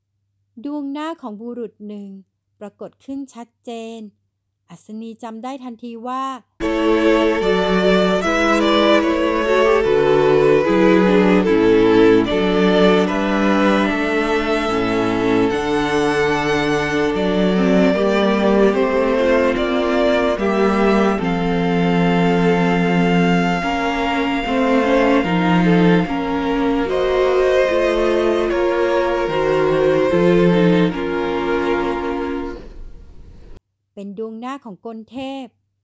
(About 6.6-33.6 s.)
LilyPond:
<<
  \new Staff \with { instrumentName = "violin" } { \time 4/4 \tempo 4 = 74 cis''4 d''4 e''8 d''8 cis''4 | b'2 a'4 d''4 | e''2. fis''4~ | fis''4 d''2 c''4 |
d''4 e''4 f''2~ | f''1~ | f''4 dis''2 cis''4 | c''2 ais'2 | }
  \new Staff \with { instrumentName = "violin" } { \time 4/4 a'2 b'4. a'8~ | a'4 gis'4 e'4 a'4 | b'4 a'2.~ | a'2 g'4. f'8~ |
f'4 g'4 a'2~ | a'4 ais'4 c''4 ais'8 a'8 | ais'4 c''2 ais'4~ | ais'4 a'4 f'2 | }
  \new Staff \with { instrumentName = "viola" } { \time 4/4 e'4 fis'4 e'4. fis'16 g'16 | fis'4 e'8 d'8 cis'4 d'4~ | d'2 cis'4 d'4~ | d'4. c'8 ais4 c'4~ |
c'4 ais4 c'2~ | c'4 cis'4 c'8 cis'8 dis'4 | cis'4 fis'4 f'2 | fis'4 f'8 dis'8 cis'2 | }
  \new Staff \with { instrumentName = "cello" } { \time 4/4 a4 fis4 gis4 a4 | d4 fis4 a,4 fis4 | g4 a4 a,4 d4~ | d4 fis4 g4 a4 |
ais4 g4 f2~ | f4 ais4 a4 f4 | ais2 a4 ais4 | dis4 f4 ais2 | }
>>